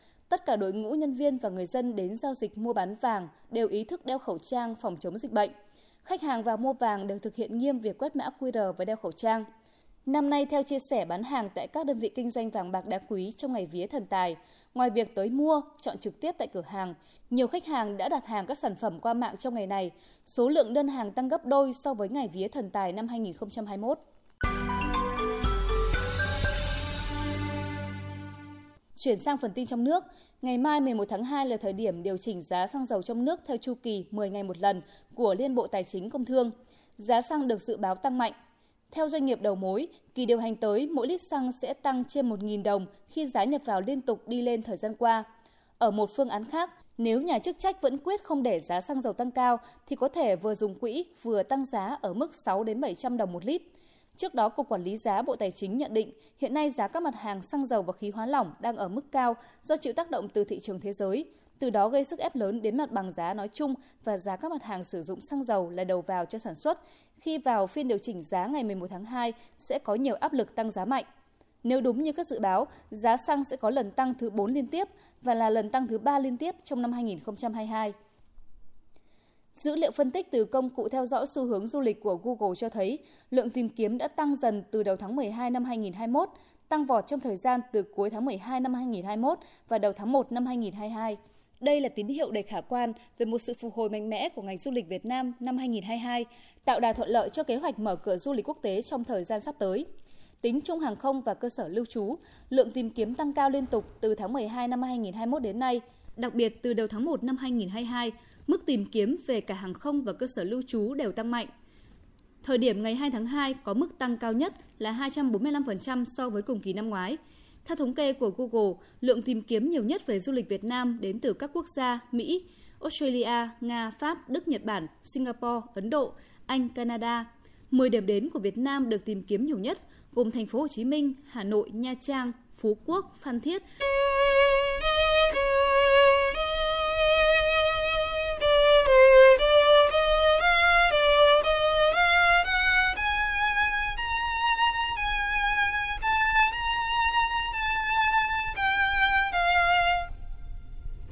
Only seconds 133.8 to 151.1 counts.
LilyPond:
\new Staff \with { instrumentName = "violin" } { \time 4/4 \tempo 4 = 118 cis''2 dis''4 cis''4~ | cis''4 dis''2.~ | dis''4 d''4 c''4 d''4 | dis''4 f''4 d''4 dis''4 |
f''4 fis''4 gis''2 | ais''2 gis''2 | a''4 ais''2 a''4~ | a''4 g''4. f''4. | }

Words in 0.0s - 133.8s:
Tất cả đội ngũ nhân viên và người dân đến giao dịch mua bán vàng đều ý thức đeo khẩu trang phòng chống dịch bệnh. Khách hàng vào mua vàng đều thực hiện nghiêm việc quét mã QR và đeo khẩu trang. Năm nay, theo chia sẻ bán hàng tại các đơn vị kinh doanh vàng bạc đá quý trong ngày vía thần tài, ngoài việc tới mua, chọn trực tiếp tại cửa hàng, nhiều khách hàng đã đặt hàng các sản phẩm qua mạng trong ngày này. Số lượng đơn hàng tăng gấp đôi so với ngày vía thần tài năm 2021. Chuyển sang phần tin trong nước, ngày mai 11 tháng 2 là thời điểm điều chỉnh giá xăng dầu trong nước theo chu kỳ 10 ngày một lần của Liên Bộ Tài chính Công Thương. Giá xăng được dự báo tăng mạnh. Theo doanh nghiệp đầu mối, kỳ điều hành tới mỗi lít xăng sẽ tăng trên 1.000 đồng khi giá nhập vào liên tục đi lên thời gian qua. Ở một phương án khác, nếu nhà chức trách vẫn quyết không để giá xăng dầu tăng cao thì có thể vừa dùng quỹ vừa tăng giá ở mức 6 đến 700 đồng một lít. Trước đó, Cục Quản lý giá Bộ Tài chính nhận định hiện nay giá các mặt hàng xăng dầu và khí hóa lỏng đang ở mức cao do chịu tác động từ thị trường thế giới, từ đó gây sức ép lớn đến mặt bằng giá nói chung và giá các mặt hàng sử dụng xăng dầu là đầu vào cho sản xuất. Khi vào phiên điều chỉnh giá ngày 11 tháng 2 sẽ có nhiều áp lực tăng giá mạnh. Nếu đúng như các dự báo, giá xăng sẽ có lần tăng thứ 4 liên tiếp và là lần tăng thứ 3 liên tiếp trong năm 2022. Dữ liệu phân tích từ công cụ theo dõi xu hướng du lịch của Google cho thấy lượng tìm kiếm đã tăng dần từ đầu tháng 12 năm 2021, tăng vọt trong thời gian từ cuối tháng 12 năm 2021 và đầu tháng 1 năm 2022. Đây là tín hiệu đầy khả quan về một sự phục hồi mạnh mẽ của ngành du lịch Việt Nam năm 2022, tạo đà thuận lợi cho kế hoạch mở cửa du lịch quốc tế trong thời gian sắp tới. Tính chung hàng không và cơ sở lưu trú, lượng tìm kiếm tăng cao liên tục từ tháng 12 năm 2021 đến nay– Đặc biệt, từ đầu tháng 1 năm 2022, mức tìm kiếm về cả hàng không và cơ sở lưu trú đều tăng mạnh. Thời điểm ngày 2 tháng 2 có mức tăng cao nhất là 245% so với cùng kỳ năm ngoái. Theo thống kê của Google, lượng tìm kiếm nhiều nhất về du lịch Việt Nam đến từ các quốc gia Mỹ, Australia, Nga, Pháp, Đức, Nhật Bản, Singapore, Ấn Độ, Anh, Canada. 10 điểm đến của Việt Nam được tìm kiếm nhiều nhất gồm thành phố Hồ Chí Minh, Hà Nội, Nha Trang, Phú Quốc, Phan Thiết,